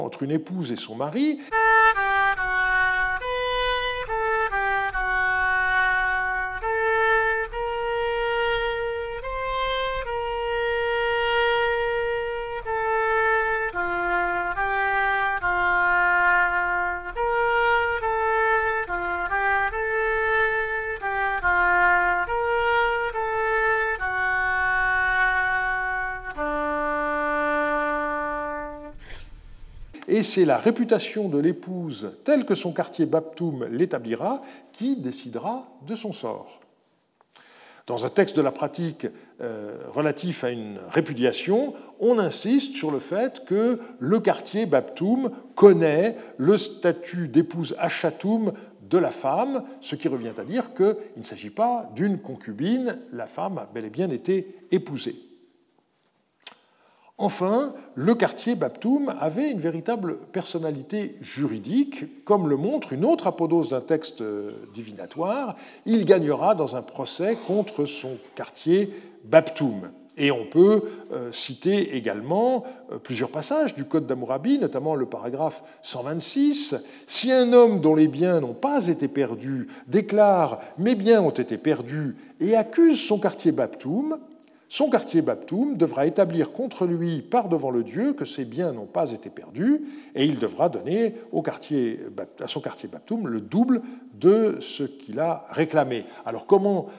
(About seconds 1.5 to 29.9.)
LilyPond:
\new Staff \with { instrumentName = "oboe" } { \time 4/4 \tempo 4 = 70 a'8 g'8 fis'4 b'4 a'8 g'8 | fis'2 a'4 ais'4~ | ais'4 c''4 ais'2~ | ais'4 a'4~ a'16 f'4 g'8.~ |
g'16 f'2 ais'4 a'8.~ | a'16 f'8 g'8 a'4. g'8 f'8.~ | f'16 ais'4 a'4 fis'4.~ fis'16~ | fis'4 d'2. | }